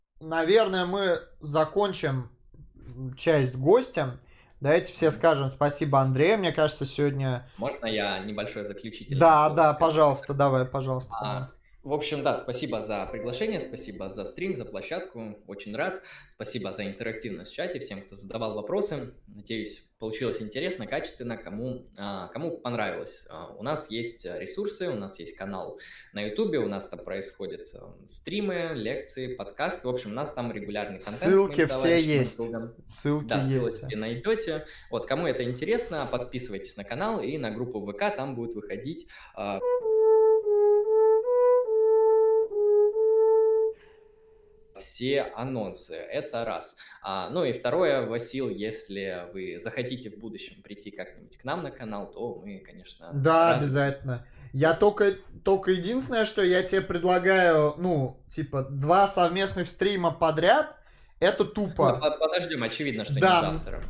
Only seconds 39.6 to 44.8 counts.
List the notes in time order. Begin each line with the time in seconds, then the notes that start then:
39.60 B4
39.81 A4
40.42 G#4
40.83 A4
41.23 B4
41.64 A4
42.50 G#4
42.92 A4